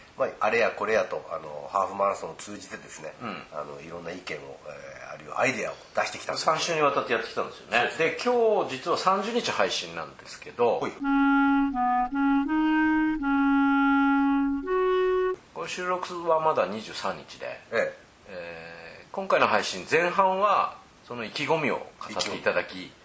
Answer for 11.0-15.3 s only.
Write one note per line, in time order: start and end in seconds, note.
11.00 11.71 C#4
11.71 12.07 B3
12.11 12.45 C#4
12.45 13.17 D#4
13.19 14.63 C#4
14.63 15.34 F#4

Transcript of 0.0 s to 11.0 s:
まあ、あれやこれやとあのハーフマラソンを通じてですね、ん。あのいろんな意見を、えーあるいはアイデアを出してきたんです。3週にわたってやってきたんですよね。で今日実は30日配信なんですけど